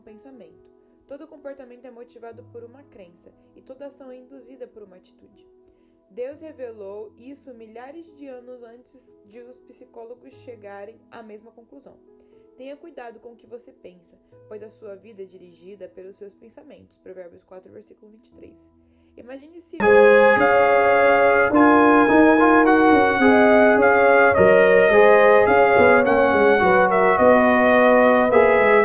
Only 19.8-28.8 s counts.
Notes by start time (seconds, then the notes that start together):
19.80 G#3 G#4 C5 G#5
20.36 C#4 C#5 F5
21.50 D4 F4 A#4 G#5
22.08 D#4
22.39 F4
22.65 F#4 F#5
22.92 C#4
23.19 C4 G#4 D#5
23.75 C#4 C#5 F5
24.34 F#3 A#4 D#5
24.89 G#3 G#4 C5
25.46 C#4 C#5 F5
25.77 B3
26.04 A#3 C#4 F#5
26.33 G#3
26.59 F#3 F#4 B4
26.89 A#4 E5
27.18 B3 B4 D#5
28.31 A#3 G#4 E5
28.59 G#3